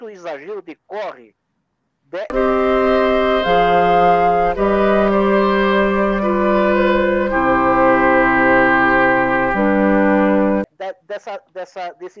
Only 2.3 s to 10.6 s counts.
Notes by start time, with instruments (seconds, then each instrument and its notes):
2.30 bassoon C4, clarinet G4, oboe C5, flute D#5
3.43 bassoon F3, clarinet G#4, flute F5
4.55 bassoon G3, clarinet G4, oboe B4, flute D#5
5.11 oboe C5, flute D5
6.21 clarinet F4, oboe B4
6.75 flute C5
7.30 bassoon C3, clarinet E4, oboe G4
9.53 bassoon G3, clarinet D4, flute B4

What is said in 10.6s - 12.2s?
de, dessa, dessa, desse